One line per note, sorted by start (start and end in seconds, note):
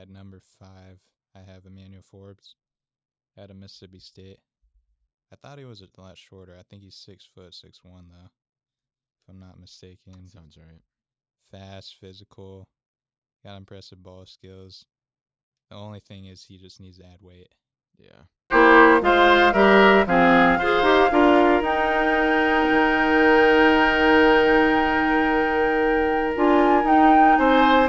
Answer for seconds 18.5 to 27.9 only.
18.50 19.01 A#3
18.50 19.01 E4
18.50 18.99 G4
18.50 19.02 C5
19.01 19.53 G#3
19.01 19.53 F4
19.01 19.53 C5
19.01 19.53 F5
19.53 20.05 G3
19.53 20.06 G4
19.53 20.05 A#4
19.53 20.05 E5
20.06 20.58 F3
20.06 20.59 C4
20.06 20.59 G#4
20.06 21.63 F5
20.58 20.82 F4
20.58 20.83 G#4
20.58 21.11 C5
20.82 21.08 D#4
20.82 21.09 G4
21.10 21.61 D4
21.10 21.62 F4
21.10 27.38 A#4
21.61 22.65 D#4
21.61 26.34 D#4
21.61 26.33 G5
22.70 26.35 D#3
26.35 26.83 D4
26.35 26.83 F4
26.35 26.86 G#5
26.83 27.35 D#4
26.83 27.87 D#4
26.83 27.35 G5
27.35 27.89 C4
27.35 27.89 C5
27.35 27.88 G#5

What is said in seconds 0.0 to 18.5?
At number five, I have Emmanuel Forbes out of Mississippi State. I thought he was a lot shorter. I think he's six foot six one though, if I'm not mistaken. Sounds right. Fast, physical, got impressive ball skills. The only thing is he just needs to add weight. Yeah,